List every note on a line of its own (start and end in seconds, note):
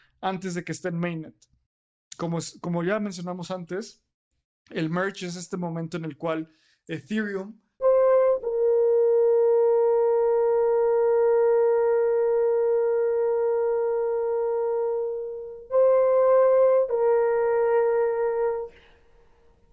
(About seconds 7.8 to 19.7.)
7.80 8.41 C5
8.43 15.70 A#4
15.70 16.89 C5
16.89 18.71 A#4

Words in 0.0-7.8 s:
antes de que esté en mainnet. Como, como ya mencionamos antes, el merge es este momento en el cual Ethereum